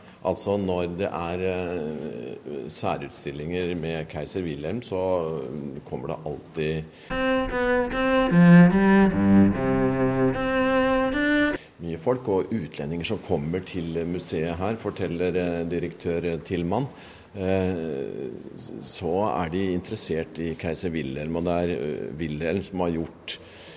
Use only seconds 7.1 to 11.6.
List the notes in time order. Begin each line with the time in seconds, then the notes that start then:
7.10 C4
7.50 B3
7.92 C4
8.30 F3
8.70 G3
9.12 G2
9.54 C3
10.34 C4
11.12 D4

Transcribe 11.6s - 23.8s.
mye folk. Og utlendinger som kommer til museet her, forteller eh, direktør Tillmann, eh, så er de interessert i keiser Wilhelm. Og det er eh, Wilhelm som har gjort